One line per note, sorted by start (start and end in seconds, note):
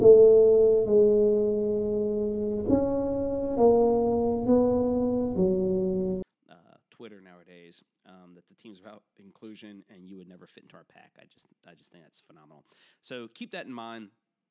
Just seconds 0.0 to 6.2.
0.00 0.85 A3
0.85 2.65 G#3
2.68 3.57 C#4
3.57 4.46 A#3
4.46 5.35 B3
5.36 6.22 F#3